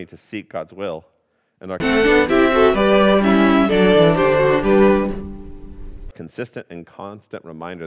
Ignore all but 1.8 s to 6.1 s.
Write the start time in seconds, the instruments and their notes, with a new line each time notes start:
1.80 cello A3, viola C4, violin A4 F#5
2.03 cello B3, viola D4
2.28 cello C4, viola E4, violin G4 E5
2.51 viola F#4, violin A4
2.73 cello G3, viola G4, violin B4 D5
3.21 viola C#4, violin E4 E5
3.67 cello F#3, viola D4, violin A4 D5
3.96 cello E3
4.15 cello D3, violin G4 C5
4.39 violin F#4
4.62 cello G3, violin G4 B4